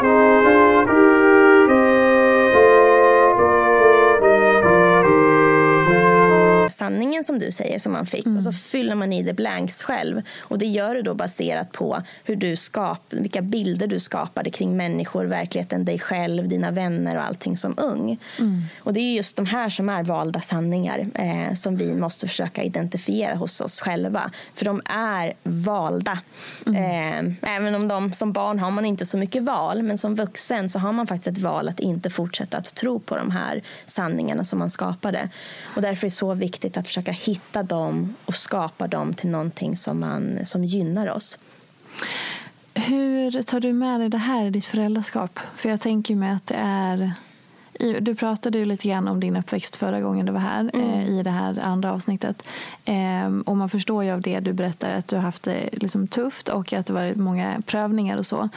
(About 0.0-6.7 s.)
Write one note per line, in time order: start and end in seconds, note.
0.00 0.42 C4
0.00 0.44 D#4
0.00 0.84 G#4
0.00 0.86 C5
0.43 0.85 D4
0.43 0.85 F4
0.86 1.67 D#4
0.86 1.68 G4
0.86 2.52 G4
0.86 1.68 A#4
1.67 2.50 C4
1.67 3.34 C5
1.67 3.34 D#5
2.52 3.36 A3
2.52 4.19 F4
3.35 3.78 A#3
3.35 5.85 A#4
3.35 4.21 D5
3.78 4.19 A3
4.19 4.61 G3
4.19 4.60 D#4
4.19 4.61 D#5
4.61 5.03 F3
4.61 5.03 F4
4.61 5.02 D5
5.02 5.84 D#3
5.02 5.87 G4
5.02 6.68 C5
5.84 6.68 F3
5.84 6.28 F4
5.84 6.68 A4
6.28 6.68 D#4